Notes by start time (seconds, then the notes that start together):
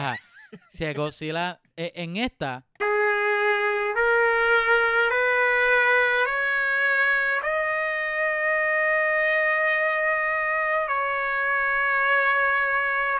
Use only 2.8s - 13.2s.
2.80 G#4
3.95 A#4
5.10 B4
6.25 C#5
7.43 D#5
10.88 C#5